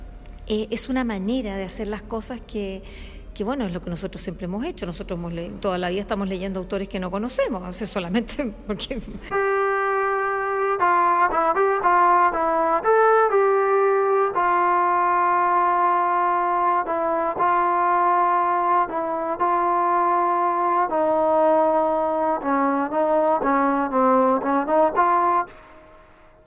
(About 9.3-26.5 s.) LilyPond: \new Staff \with { instrumentName = "trombone" } { \time 4/4 \tempo 4 = 119 g'2. f'4 | e'8 g'8 f'4 e'4 a'4 | g'2 f'2~ | f'2. e'4 |
f'2. e'4 | f'2. dis'4~ | dis'2 cis'4 dis'4 | cis'4 c'4 cis'8 dis'8 f'4 | }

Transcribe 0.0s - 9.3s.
eh, es una manera de hacer las cosas que, que, bueno, es lo que nosotros siempre hemos hecho. Nosotros hemos toda la vida estamos leyendo autores que no conocemos, solamente porque,